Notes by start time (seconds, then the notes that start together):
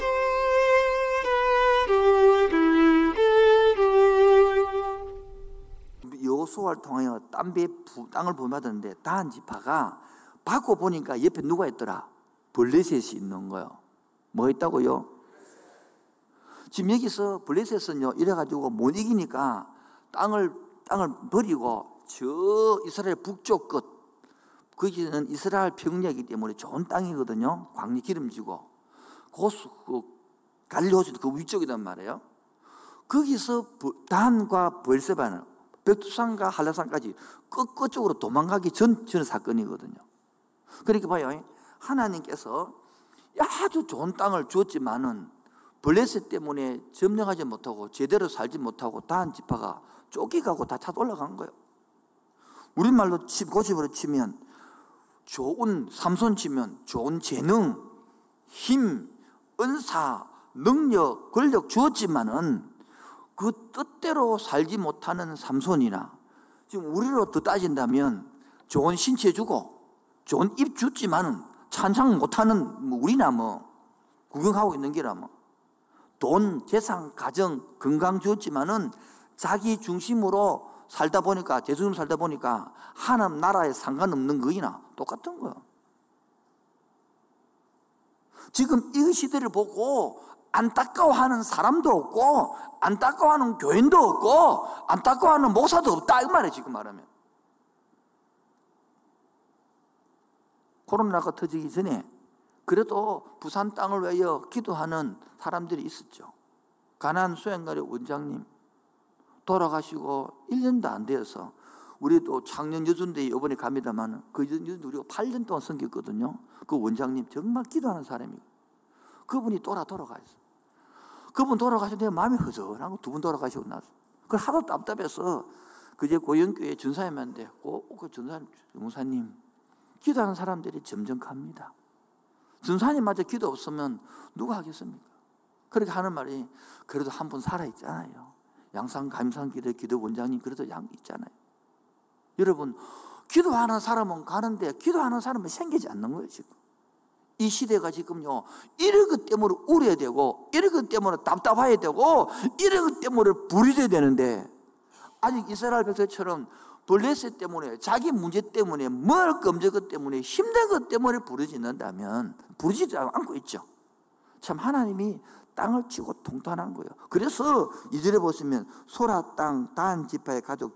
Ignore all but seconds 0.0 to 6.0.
0.00 C5
1.24 B4
1.87 G4
2.51 E4
3.16 A4
3.76 G4